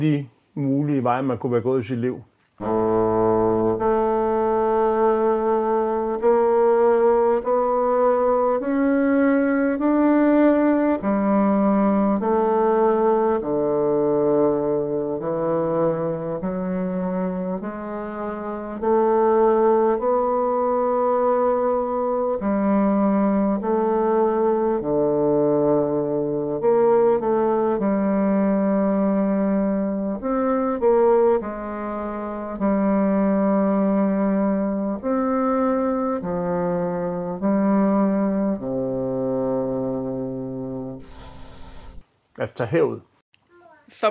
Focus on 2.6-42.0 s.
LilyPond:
\new Staff \with { instrumentName = "bassoon" } { \time 4/4 \tempo 4 = 50 a,4 a2 ais4 | b4 cis'4 d'4 g4 | a4 d4. e4 fis8~ | fis8 gis4 a4 b4.~ |
b8 g4 a4 d4. | ais8 a8 g2 c'8 ais8 | gis4 g2 c'4 | f4 g4 c2 | }